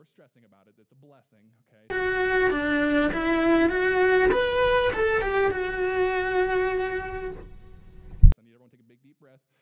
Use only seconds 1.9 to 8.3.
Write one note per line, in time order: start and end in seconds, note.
1.90 2.50 F#4
2.50 3.10 D4
3.13 3.69 E4
3.69 4.29 F#4
4.31 4.91 B4
4.93 5.21 A4
5.21 5.51 G4
5.51 7.31 F#4